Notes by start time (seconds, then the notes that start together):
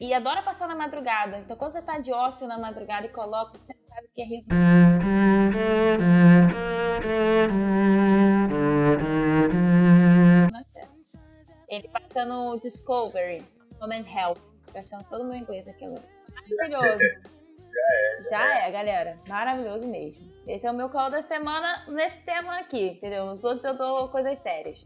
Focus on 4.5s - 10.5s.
4.50 F3
5.02 G3
5.53 A3
5.99 F3
6.51 A#3
7.02 A3
7.49 G3
8.49 D3
9.00 D#3
9.51 F3